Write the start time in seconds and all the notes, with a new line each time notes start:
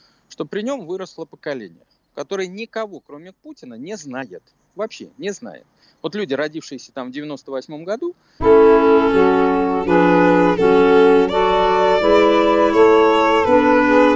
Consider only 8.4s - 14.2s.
8.40 A3 C#4 E4 A4
9.13 F#3 F#4
9.84 F3 D4 G#4 B4
10.56 F#3 C#4 F#4 A4
11.28 F#4 A4 D5
11.99 G#3 E4 B4
12.72 A3 A4 C#5
13.45 B3 D4 B4
13.84 G#4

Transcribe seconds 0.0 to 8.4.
что при нем выросло поколение, которое никого, кроме Путина, не знает. Вообще не знает. Вот люди, родившиеся там в 98 году,